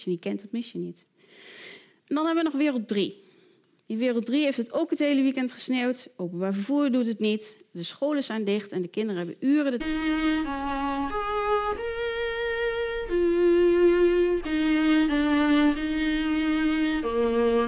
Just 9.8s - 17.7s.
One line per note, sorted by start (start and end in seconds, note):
9.80 10.44 D#4
10.44 11.10 C#4
11.10 11.76 G#4
11.78 13.09 A#4
13.09 14.41 F4
14.45 15.09 D#4
15.09 15.75 D4
15.75 17.03 D#4
17.03 17.68 A#3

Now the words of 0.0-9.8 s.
je niet kent, dat mis je niet. Dan hebben we nog wereld 3. In wereld 3 heeft het ook het hele weekend gesneeuwd. Openbaar vervoer doet het niet. De scholen zijn dicht en de kinderen hebben uren de